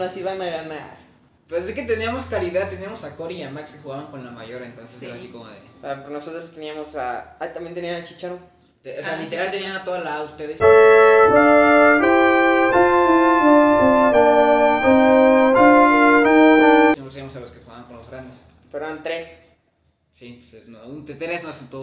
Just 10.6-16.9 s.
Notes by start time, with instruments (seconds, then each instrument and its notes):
10.60 tuba A3, trombone A4, horn C#5, trumpet E5
11.30 tuba D4, horn D5, trumpet F5
11.99 tuba E4, trombone G4, horn C5, trumpet G5
12.71 trombone F4, tuba F4, trumpet A5
13.05 tuba E4
13.40 tuba D4, horn D5
13.79 tuba C4
14.11 tuba A#3, trombone D4, trumpet G5
14.81 tuba C4, trombone D#4, horn C5
15.54 tuba D4, trombone F4, trumpet F5
15.90 horn A#4
16.22 trombone D#4, tuba D#4, trumpet G5
16.60 trombone D4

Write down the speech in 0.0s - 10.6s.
nos iban a ganar. Pues es que teníamos calidad, teníamos a Cory y a Max que jugaban con la mayor, entonces Sí. era así como de... Ah, pero nosotros teníamos a. Ah, también tenían a Chicharo. de- o sea, Ah, sí, literal sí. tenían a toda la A ustedes